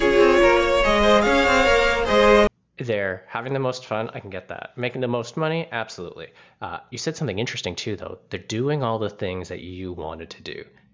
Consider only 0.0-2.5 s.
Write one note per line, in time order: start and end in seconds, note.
0.00 0.18 C#4
0.00 0.82 F4
0.00 0.39 G#4
0.00 0.82 C#5
0.18 0.39 C4
0.41 0.84 A#3
0.41 0.59 A#4
0.59 1.01 C#5
0.83 1.26 G#3
0.83 1.64 G#4
0.83 1.21 D#5
1.01 1.22 C5
1.21 1.46 C#4
1.21 2.04 C#5
1.21 2.04 F5
1.47 1.66 C4
1.64 2.08 A#3
1.64 2.04 A#4
2.04 2.47 G#3
2.04 2.45 G#4
2.04 2.45 C5
2.04 2.47 D#5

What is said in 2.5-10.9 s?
they're having the most fun. I can get that. Making the most money, absolutely. Uh, you said something interesting too, though. They're doing all the things that you wanted to do.